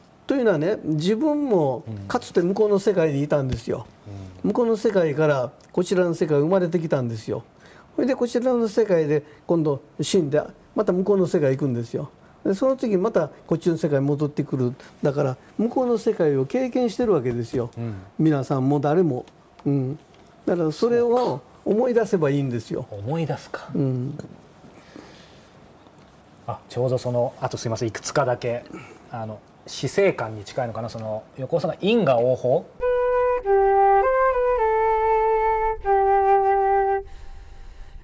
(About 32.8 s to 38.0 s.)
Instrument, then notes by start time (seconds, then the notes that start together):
flute
32.80 B4
33.44 G4
34.02 C5
34.32 B4
34.58 A4
35.84 G4